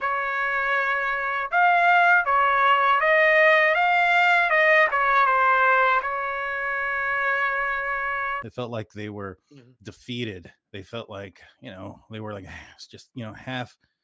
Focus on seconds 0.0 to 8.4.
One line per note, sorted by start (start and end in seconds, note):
0.00 1.50 C#5
1.51 2.25 F5
2.25 3.00 C#5
3.00 3.75 D#5
3.75 4.50 F5
4.50 4.87 D#5
4.91 5.25 C#5
5.25 6.00 C5
6.02 8.42 C#5